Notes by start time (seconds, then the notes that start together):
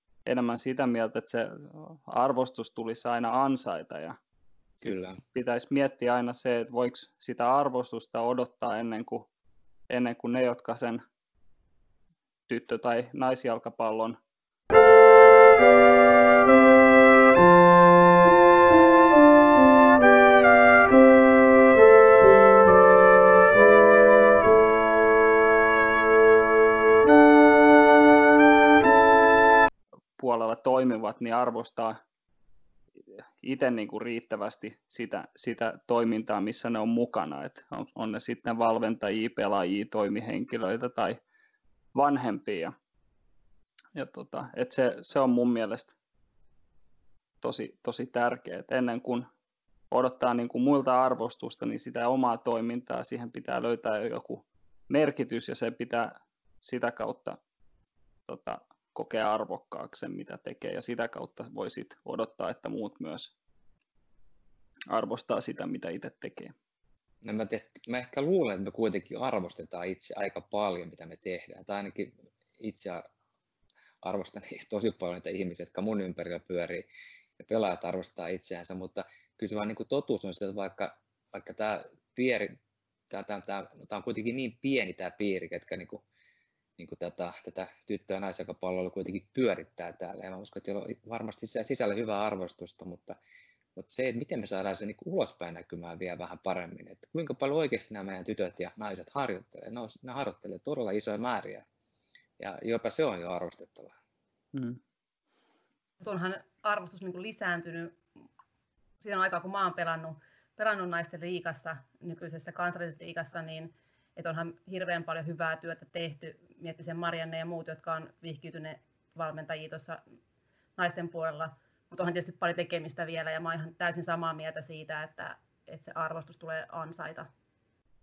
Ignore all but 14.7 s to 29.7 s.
14.70 A3 A4 C5 F5
15.57 B3 G4 D5
16.46 C4 C5 E5
17.34 F3 F4 A5
18.25 F4
18.70 E4
19.10 D4 D5
19.56 C4
19.98 B3 G4 G5
20.43 F5
20.89 C4 C5 E5
21.75 A3 A4
22.21 G3
22.65 F#3 D5
23.53 G#3 E4 B4
24.42 A3 A4 C#5
27.04 D4 F#5
28.38 G5
28.81 C#4 E4 A5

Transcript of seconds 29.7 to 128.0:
puolella toimivat, niin arvostaa itse niin kuin riittävästi sitä, sitä toimintaa, missä ne on mukana. Et on, on ne sitten valmentajia, pelaajia, toimihenkilöitä tai vanhempia. Ja tota, et se, se on mun mielestä tosi, tosi tärkeää, ennen kuin odottaa niin kuin muilta arvostusta, niin sitä omaa toimintaa, siihen pitää löytää joku merkitys ja se pitää sitä kautta tota, kokea arvokkaaksi sen, mitä tekee ja sitä kautta voisit odottaa, että muut myös arvostaa sitä, mitä itse tekee. No mä, te, mä ehkä luulen, että me kuitenkin arvostetaan itse aika paljon, mitä me tehdään. Tai ainakin itse arvostan tosi paljon niitä ihmisiä, jotka mun ympärillä pyörii ja pelaajat arvostaa itseänsä, mutta kyllä se vaan niin totuus on se, että vaikka, vaikka tämä piiri, tämä, tämä, tämä, tämä on kuitenkin niin pieni tämä piiri, ketkä niin kuin, niin kuin tätä, tätä tyttö- ja naisjakapalloa kuitenkin pyörittää täällä. Ja mä uskon, että siellä on varmasti sisällä hyvää arvostusta, mutta, mutta se, että miten me saadaan se niin ulospäin näkymään vielä vähän paremmin, että kuinka paljon oikeasti nämä meidän tytöt ja naiset harjoittelee. Ne, on, ne harjoittelee todella isoja määriä ja jopa se on jo arvostettavaa. Mm. Onhan arvostus niin kuin lisääntynyt siinä aikaa, kun mä oon pelannut, pelannut naisten liikassa, nykyisessä kansallisessa liikassa, niin että onhan hirveän paljon hyvää työtä tehty. Mietti sen Marianne ja muut, jotka on vihkiytyneet valmentajia tuossa naisten puolella. Mutta onhan tietysti paljon tekemistä vielä ja mä ihan täysin samaa mieltä siitä, että, että se arvostus tulee ansaita.